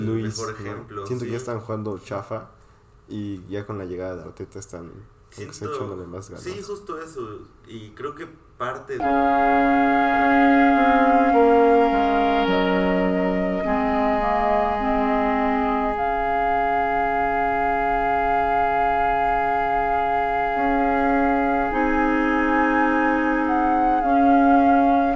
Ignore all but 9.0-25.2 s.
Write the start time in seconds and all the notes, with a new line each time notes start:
9.00 C#3 C#4 G#4 F5
10.18 C#4
10.75 C4
11.32 A#3 A#4
11.91 G#3
12.46 F#3 D#5
13.63 G#3 C4 G#4
14.19 A#3
14.80 C4
15.92 C#3 C#4 F5
20.54 C#4
21.71 C4 D#4 G#5
23.46 F#5
24.01 C#4 F5